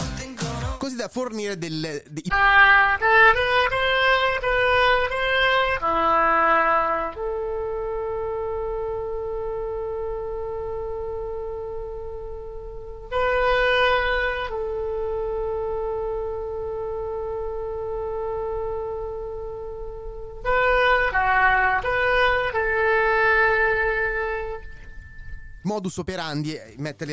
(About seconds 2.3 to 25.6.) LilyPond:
\new Staff \with { instrumentName = "oboe" } { \time 4/4 \tempo 4 = 86 g'4 a'8 b'8 c''4 b'4 | c''4 e'2 a'4~ | a'1~ | a'2.~ a'8 b'8~ |
b'4. a'2~ a'8~ | a'1~ | a'2 b'4 fis'4 | b'4 a'2. | }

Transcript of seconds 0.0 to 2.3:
così da fornire del, i